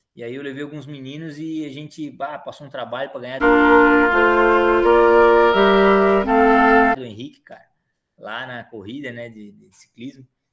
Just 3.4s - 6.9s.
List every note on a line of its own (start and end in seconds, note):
3.40 4.12 A#3
3.40 4.10 D4
3.40 4.82 F4
3.40 4.10 A#4
4.11 4.83 A3
4.11 5.53 F4
4.11 4.84 C5
4.83 5.54 A#3
4.83 6.26 A#4
4.83 5.52 D5
5.52 6.25 G3
5.52 6.22 G4
5.52 6.24 E5
6.22 6.95 A3
6.22 6.94 C4
6.22 6.95 A4
6.22 6.95 F5